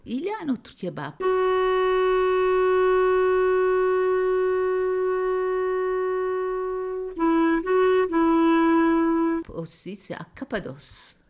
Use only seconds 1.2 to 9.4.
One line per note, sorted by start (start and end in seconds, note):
1.20 7.13 F#4
7.16 7.62 E4
7.62 8.08 F#4
8.08 9.43 E4